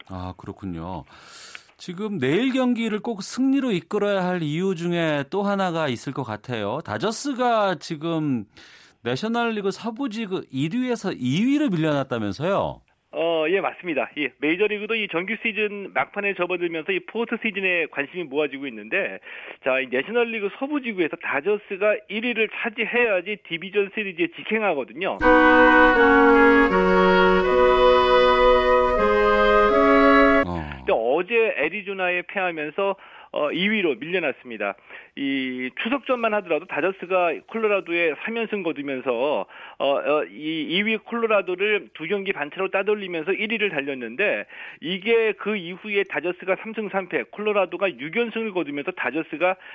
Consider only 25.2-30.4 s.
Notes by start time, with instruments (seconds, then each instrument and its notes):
25.20 bassoon B3, clarinet D#4, oboe F#4, flute B4
25.94 bassoon A#3, clarinet C#4, flute C#5
26.33 oboe G#4
26.69 bassoon F#3, clarinet F#4, oboe A#4
27.43 bassoon B3, oboe B4, flute D#5
28.95 bassoon G#3, clarinet G#4, oboe C5
29.68 bassoon C#4, oboe C#5, flute E5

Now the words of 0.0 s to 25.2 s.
아, 그렇군요. 지금 내일 경기를 꼭 승리로 이끌어야 할 이유 중에 또 하나가 있을 것 같아요. 다저스가 지금 내셔널리그 서부지구 1위에서 2위로 밀려났다면서요? 어, 예, 맞습니다. 예, 메이저리그도 이 정규 시즌 막판에 접어들면서 이 포스트 시즌에 관심이 모아지고 있는데, 자, 이 내셔널리그 서부 지구에서 다저스가 1위를 차지해야지 디비전 시리즈에 직행하거든요.